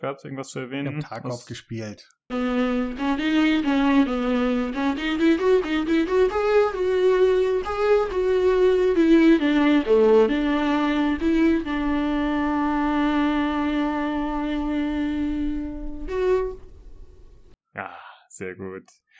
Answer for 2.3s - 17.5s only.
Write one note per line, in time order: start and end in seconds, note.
2.30 2.96 B3
2.98 3.18 C#4
3.18 3.62 D#4
3.63 4.06 C#4
4.06 4.73 B3
4.74 4.96 C#4
4.97 5.18 D#4
5.18 5.38 E4
5.38 5.61 F#4
5.64 5.86 D#4
5.86 6.07 E4
6.07 6.29 F#4
6.30 6.73 G#4
6.73 7.62 F#4
7.65 8.09 G#4
8.11 8.95 F#4
8.95 9.39 E4
9.39 9.84 D4
9.86 10.28 A3
10.28 11.17 D4
11.20 11.64 E4
11.64 16.07 D4
16.07 16.52 F#4